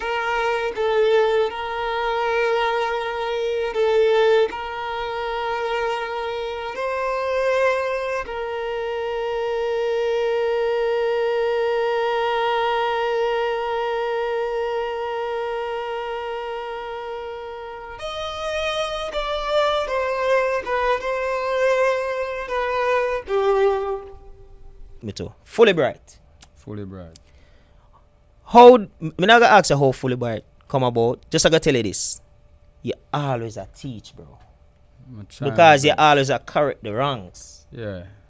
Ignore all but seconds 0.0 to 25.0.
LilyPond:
\new Staff \with { instrumentName = "violin" } { \time 4/4 \tempo 4 = 80 ais'4 a'4 ais'2~ | ais'4 a'4 ais'2~ | ais'4 c''2 ais'4~ | ais'1~ |
ais'1~ | ais'1 | dis''4. d''4 c''4 b'8 | c''2 b'4 g'4 | }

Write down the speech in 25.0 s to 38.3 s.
me too. Fully Bright. Fully bright. How me not gonna ask you how Fully Bright come about. Just I gotta tell you this. You always a teach, bro. Because you always a correct the wrongs. Yeah.